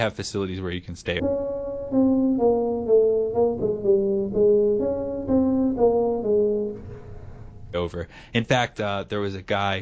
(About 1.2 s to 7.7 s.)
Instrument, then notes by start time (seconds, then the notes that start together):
tuba
1.20 C#4
1.91 C4
2.38 A#3
2.86 A3
3.33 A#3
3.60 G#3
3.83 G3
4.33 G#3
4.79 C#4
5.27 C4
5.77 A#3
6.22 G#3